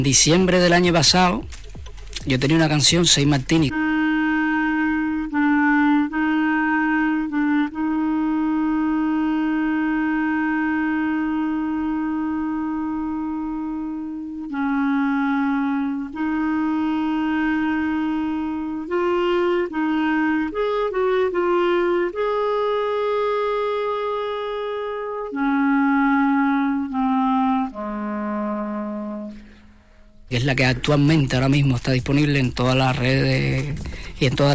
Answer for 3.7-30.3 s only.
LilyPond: \new Staff \with { instrumentName = "clarinet" } { \time 4/4 \tempo 4 = 75 dis'2 d'4 dis'4~ | dis'8 d'8 dis'2.~ | dis'1~ | dis'4. cis'2 dis'8~ |
dis'2. f'4 | dis'4 gis'8 fis'8 f'4 gis'4~ | gis'2. cis'4~ | cis'4 c'4 gis2 | }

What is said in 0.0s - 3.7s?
diciembre del año pasado yo tenía una canción, Sei Martini,